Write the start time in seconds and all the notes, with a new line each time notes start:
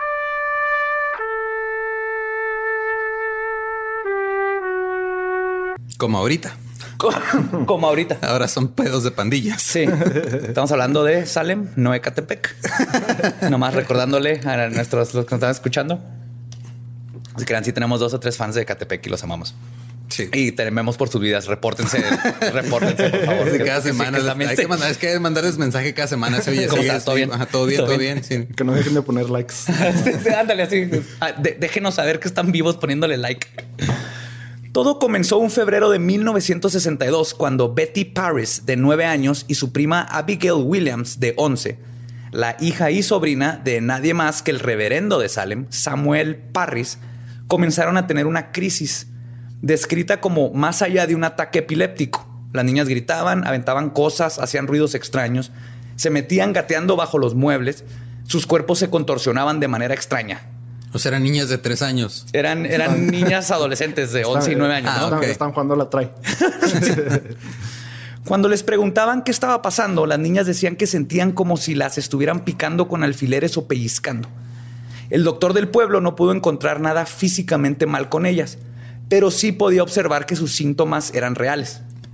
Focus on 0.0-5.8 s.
0.00 D5
1.19 A4
4.04 G4
4.61 F#4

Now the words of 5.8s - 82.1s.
Como ahorita. Como, como ahorita. Ahora son pedos de pandillas. Sí, estamos hablando de Salem, no Ecatepec. Nomás recordándole a nuestros los que nos están escuchando. Si crean, sí tenemos dos o tres fans de Ecatepec y los amamos. Sí. Y tememos por sus vidas. Repórtense, repórtense, por favor. Sí, cada sí, semana que hay que se- mandar, es que mandarles mensaje cada semana. Se oye, ¿Cómo sigue? ¿Todo bien? Ajá, todo bien, ¿Todo todo bien? bien. sí. Que no dejen de poner likes. Sí, sí, Ándale así. Ah, de- déjenos saber que están vivos poniéndole like. Todo comenzó un febrero de 1962 cuando Betty Paris, de 9 años, y su prima Abigail Williams, de 11, la hija y sobrina de nadie más que el reverendo de Salem, Samuel Parris, comenzaron a tener una crisis descrita como más allá de un ataque epiléptico. Las niñas gritaban, aventaban cosas, hacían ruidos extraños, se metían gateando bajo los muebles, sus cuerpos se contorsionaban de manera extraña. O sea, eran niñas de tres años. Eran, eran niñas adolescentes de 11 y 9 años. Ah, ¿no? Están, jugando la try. Cuando les preguntaban qué estaba pasando, las niñas decían que sentían como si las estuvieran picando con alfileres o pellizcando. El doctor del pueblo no pudo encontrar nada físicamente mal con ellas, pero sí podía observar que sus síntomas eran reales.